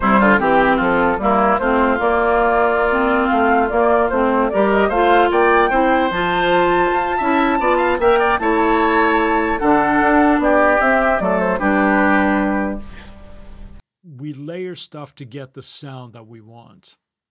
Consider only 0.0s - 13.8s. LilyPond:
<<
  \new Staff \with { instrumentName = "flute" } { \time 4/4 \tempo 4 = 150 c''4 g'4 a'4 ais'4 | c''4 d''2.~ | d''16 f''4 d''4 c''4 d''8 dis''16~ | dis''16 f''4 g''2 a''8.~ |
a''1 | g''4 a''2. | fis''2 d''4 e''4 | d''8 c''8 b'2. | }
  \new Staff \with { instrumentName = "oboe" } { \time 4/4 e'8 f'8 g'4 f'4 e'4 | f'1~ | f'2.~ f'16 ais'8.~ | ais'16 c''4 d''4 c''4.~ c''16~ |
c''2 e''4 d''8 f''8 | e''8 d''8 cis''2. | a'2 g'2 | a'4 g'2. | }
  \new Staff \with { instrumentName = "clarinet" } { \time 4/4 g4 c'2 ais4 | c'4 ais2~ ais16 c'8.~ | c'4~ c'16 ais4 c'4 g'8.~ | g'16 f'2 e'4 f'8.~ |
f'2 e'4 f'4 | ais'4 e'2. | d'2. c'4 | a4 d'2. | }
  \new Staff \with { instrumentName = "bassoon" } { \time 4/4 c8 d8 e4 f4 g4 | a4 ais2.~ | ais16 a4 ais4 a4 g8.~ | g16 a4 ais4 c'4 f8.~ |
f4~ f16 f'8. cis'4 b4 | ais4 a2. | d4 d'4 b4 c'4 | fis4 g2. | }
>>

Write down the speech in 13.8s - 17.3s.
we layer stuff to get the sound that we want,